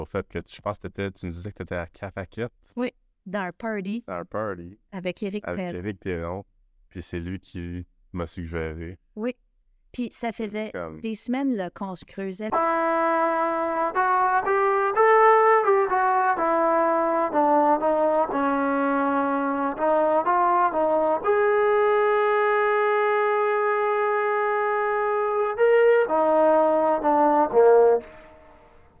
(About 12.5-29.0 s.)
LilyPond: \new Staff \with { instrumentName = "trombone" } { \time 4/4 \tempo 4 = 124 e'2. fis'4 | g'4 a'4. g'8 fis'4 | e'2 d'4 dis'4 | cis'2. dis'4 |
f'4 dis'4 gis'2~ | gis'1~ | gis'2. ais'4 | dis'2 d'4 ais4 | }